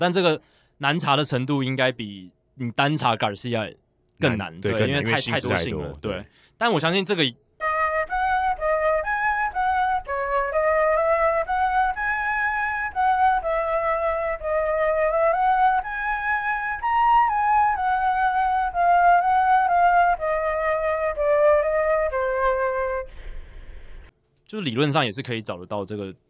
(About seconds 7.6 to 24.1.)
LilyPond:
\new Staff \with { instrumentName = "flute" } { \time 4/4 \tempo 4 = 124 dis''4 fis''4 dis''4 gis''4 | fis''4 cis''4 dis''4 e''4 | fis''4 gis''2 fis''4 | e''2 dis''4. e''8 |
fis''4 gis''2 ais''4 | gis''4 fis''2 f''4 | fis''4 f''4 dis''2 | d''4 dis''4 c''2 | }